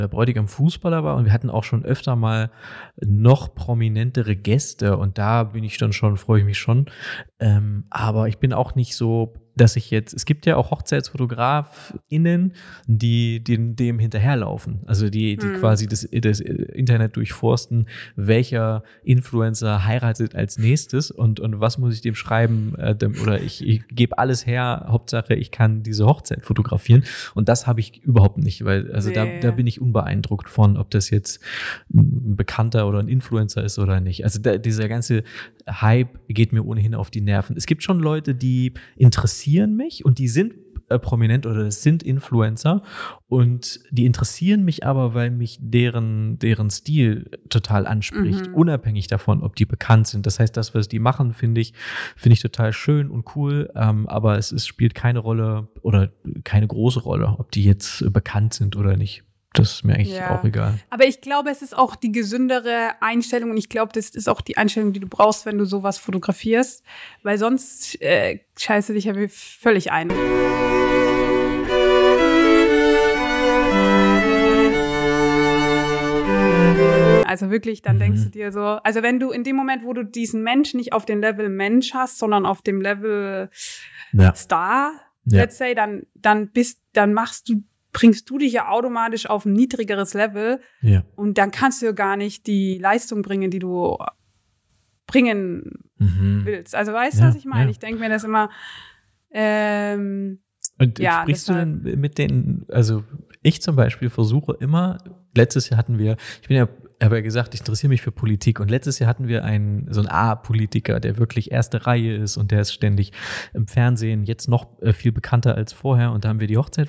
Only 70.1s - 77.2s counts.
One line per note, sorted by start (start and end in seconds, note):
70.10 71.63 B2
70.10 71.66 D4
70.10 71.67 F#4
70.10 71.64 B4
71.67 72.18 B3
71.67 72.18 F#4
71.67 72.42 B4
71.67 72.17 D5
72.17 72.66 C#4
72.17 72.69 E4
72.17 72.68 E5
72.42 73.16 A4
72.66 73.17 D4
72.66 74.22 D4
72.66 73.69 F#5
73.16 73.68 B3
73.16 74.18 B4
73.69 74.21 G3
73.69 74.70 E5
74.21 74.71 A3
74.21 74.72 C#4
74.21 76.24 A4
74.70 76.25 D3
74.70 76.76 D4
74.70 76.23 F#5
76.24 76.49 G3
76.24 77.23 G4
76.24 76.74 B4
76.49 76.75 F3
76.76 77.23 E3
76.76 77.02 G3
76.76 77.23 C5
77.02 77.23 A3